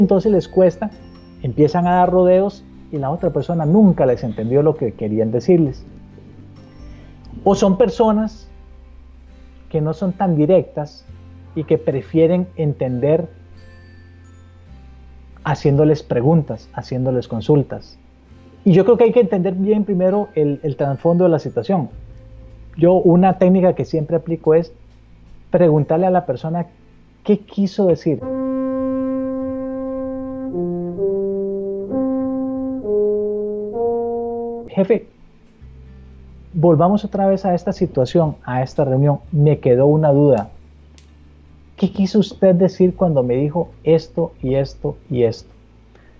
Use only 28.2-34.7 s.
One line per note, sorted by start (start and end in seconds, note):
28.20 30.51 C4
30.51 30.96 F3
30.96 31.88 G3
31.90 32.82 C4
32.82 33.72 G#3
33.72 34.64 A#3